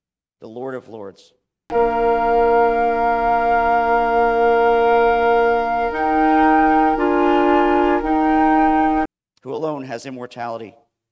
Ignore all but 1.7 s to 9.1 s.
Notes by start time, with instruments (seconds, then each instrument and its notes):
1.70 bassoon A#3, clarinet D4, oboe A#4, flute F5
5.90 bassoon D#4, clarinet D#4, flute G5
6.96 bassoon D4, clarinet F4, flute G#5
8.02 clarinet D#4, bassoon D#4, flute G5